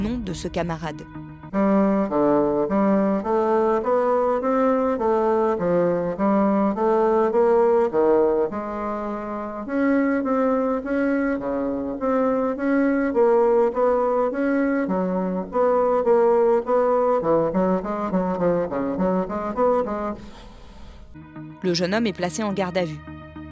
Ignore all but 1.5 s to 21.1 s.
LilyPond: \new Staff \with { instrumentName = "bassoon" } { \time 4/4 \tempo 4 = 103 g4 d4 g4 a4 | b4 c'4 a4 f4 | g4 a4 ais4 dis4 | gis2 cis'4 c'4 |
cis'4 cis4 c'4 cis'4 | ais4 b4 cis'4 fis4 | b4 ais4 b4 e8 fis8 | gis8 fis8 f8 cis8 fis8 gis8 b8 gis8 | }